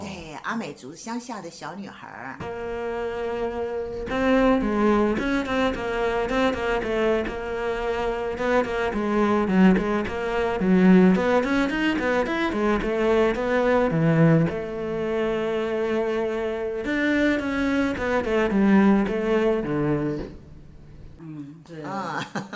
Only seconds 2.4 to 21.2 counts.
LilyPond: \new Staff \with { instrumentName = "cello" } { \time 4/4 \tempo 4 = 108 ais2. c'4 | gis4 cis'8 c'8 ais4 c'8 ais8 | a8. ais2 b8 ais8 gis16~ | gis8. fis8 gis8 ais4 fis4 b16~ |
b16 cis'8 dis'8 b8 e'8 gis8 a4 b16~ | b8. e4 a2~ a16~ | a2 d'4 cis'4 | b8 a8 g4 a4 d4 | }